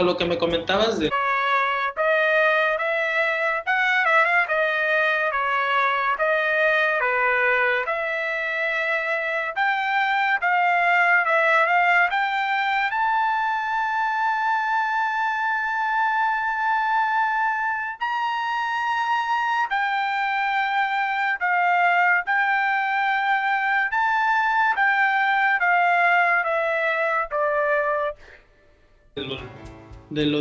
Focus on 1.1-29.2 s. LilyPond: \new Staff \with { instrumentName = "trumpet" } { \time 4/4 \tempo 4 = 71 cis''4 dis''4 e''4 fis''8 e''16 f''16 | dis''4 cis''4 dis''4 b'4 | e''2 g''4 f''4 | e''8 f''8 g''4 a''2~ |
a''1 | ais''2 g''2 | f''4 g''2 a''4 | g''4 f''4 e''4 d''4 | }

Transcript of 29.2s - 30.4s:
lo, de lo